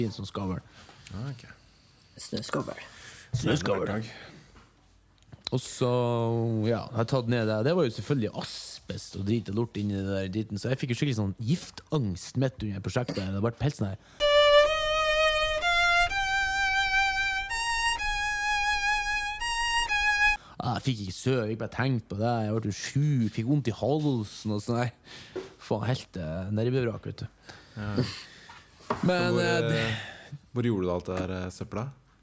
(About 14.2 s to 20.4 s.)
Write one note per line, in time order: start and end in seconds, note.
14.20 14.65 D5
14.65 15.60 D#5
15.61 16.09 F5
16.09 17.49 G5
17.49 17.97 A#5
17.98 19.39 G#5
19.39 19.87 A#5
19.88 20.36 G#5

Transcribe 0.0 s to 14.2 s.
en sånn skavl. Ah, ok. Snøskavl. Snøskavl. Og så, ja, jeg tatt ned det. Det var jo selvfølgelig asbest og drit og lort inni det der driten, så jeg fikk jo skikkelig sånn giftangst midt under prosjektet. Det ble helt sånn her